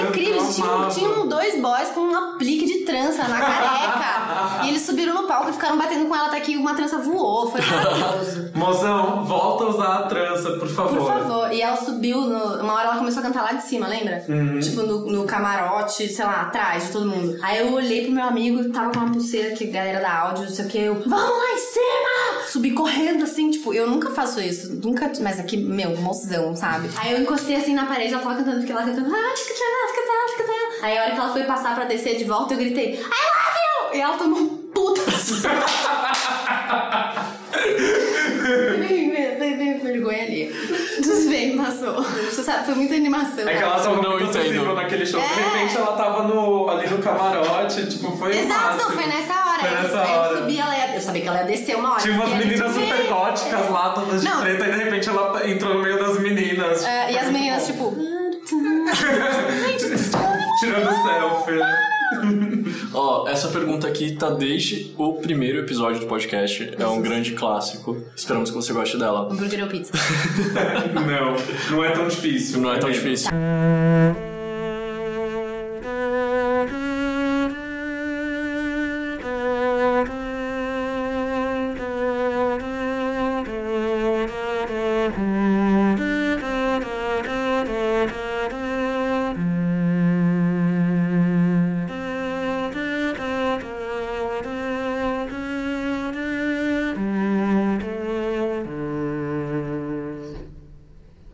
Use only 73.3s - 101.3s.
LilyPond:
\new Staff \with { instrumentName = "cello" } { \time 4/4 \tempo 4 = 71 e4 a2 b4 | cis'4 d'2 b4 | c'2 b4 c'4 | a4 ais8 a8 g4 d'8 c'8 |
ais8 c'8 a8 ais8 c'4 f4~ | f2 c'4 d'8 c'8 | ais4 c'4 cis'4 d'4 | g4 a4 d2 | }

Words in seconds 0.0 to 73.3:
Incrível, tinham, tinham dois boys com um aplique de trança na careca. e eles subiram no palco e ficaram batendo com ela até que uma trança voou. Foi maravilhoso. Mozão, volta a usar a trança, por favor. Por favor. E ela subiu, no- uma hora ela começou a cantar lá de cima, lembra? Uhum. Tipo, no, no camarote, sei lá, atrás de todo mundo. Aí eu olhei pro meu amigo, tava com uma pulseira que galera da áudio, não sei o que, eu, vamos lá em cima! Subi correndo, assim, tipo, eu nunca faço isso. Nunca, mas aqui, meu, mozão, sabe? Aí eu encostei assim na parede, ela tava cantando, fiquei lá cantando, ah, fica fica tirando, fica tirando. Aí a hora que ela foi passar pra descer de volta, eu gritei, I love you! E ela tomou um puta vergonha ali. Dos bem, passou. Você sabe, foi muita animação. É que ela tava não acessível naquele show. De É. repente ela tava no, ali no camarote, tipo, foi Exato, não, foi nessa hora. Foi nessa aí hora. eu subi, ela ia, eu sabia que ela ia descer uma hora. Tinha umas meninas super góticas lá, todas de Não. preta, e de repente ela entrou no meio das meninas. É, e as meninas, tipo. Tirando selfie. Ó, essa pergunta aqui tá desde o primeiro episódio do podcast. É um grande clássico. Esperamos que você goste dela. Hambúrguer ou pizza? Não, não é tão difícil. Não é tão difícil.